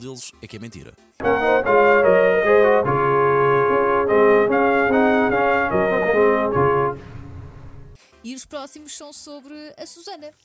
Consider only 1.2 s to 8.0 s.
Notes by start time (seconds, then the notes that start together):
1.20 A#3 C#4 A#4 F#5
1.40 D#4 C5
1.63 G#3 F4 C#5 F5
2.02 F#3 A#4 D#5
2.33 A#4
2.43 G#3 G#4 C5
2.63 F#4
2.84 C#3 F4 G#4 C#5
3.69 C#4
4.07 G#3 C4 D#5
4.47 C#4 F5
4.88 C4 D#4 F#5
5.29 C#4 F5
5.70 F#3 A#4 D#5
5.89 C4
6.04 A#3
6.12 G#3 C4 G#4
6.51 C#3 F4 C#5